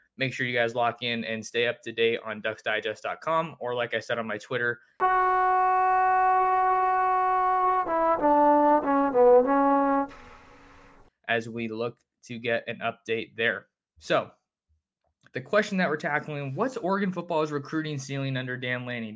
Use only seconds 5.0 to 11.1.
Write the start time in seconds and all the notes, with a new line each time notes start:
5.00 F#4
7.86 E4
8.18 D4
8.83 C#4
9.12 B3
9.44 C#4